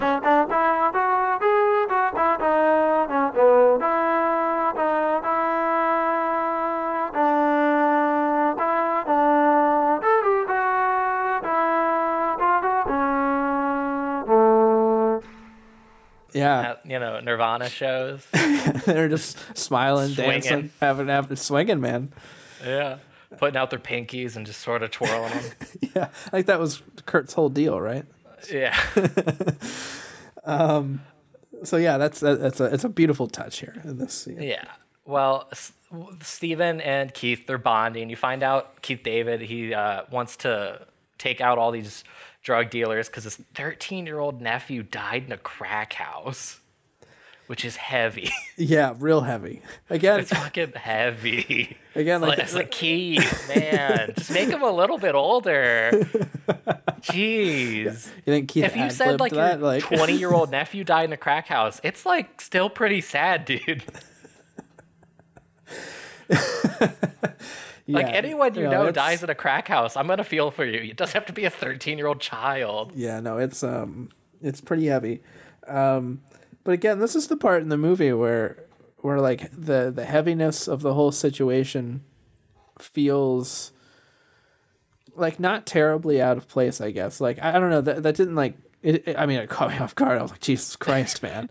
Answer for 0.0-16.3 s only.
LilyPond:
\new Staff \with { instrumentName = "trombone" } { \time 4/4 \tempo 4 = 126 cis'8 d'8 e'4 fis'4 gis'4 | fis'8 e'8 dis'4. cis'8 b4 | e'2 dis'4 e'4~ | e'2. d'4~ |
d'2 e'4 d'4~ | d'4 a'8 g'8 fis'2 | e'2 f'8 fis'8 cis'4~ | cis'2 a2 | }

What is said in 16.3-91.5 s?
Yeah. at, you know, Nirvana shows. They're just smiling, dancing, having having swinging, man. yeah, putting out their pinkies and just sort of twirling them. Yeah, I think that was Kurt's whole deal, right? Yeah. So yeah, that's that's a it's a beautiful touch here in this scene. Yeah. Well, S- Steven and Keith, they're bonding. You find out Keith David, he uh, wants to take out all these drug dealers because his 13 year old nephew died in a crack house, which is heavy. Yeah, real heavy. Again, it's fucking heavy. Again, it's like- like, it's like Keith, man, just make him a little bit older. Jeez. you think Keith If you said like that? your like 20 year old nephew died in a crack house, it's like still pretty sad, dude. Like yeah, anyone you know it's- dies in a crack house, I'm gonna feel for you. It doesn't have to be a 13 year old child. Yeah, no, it's um, it's pretty heavy. Um, but again, this is the part in the movie where where like the the heaviness of the whole situation feels like not terribly out of place. I guess. Like I, I don't know that that didn't like. It, it- I mean, it caught me off guard. I was like, Jesus Christ, man.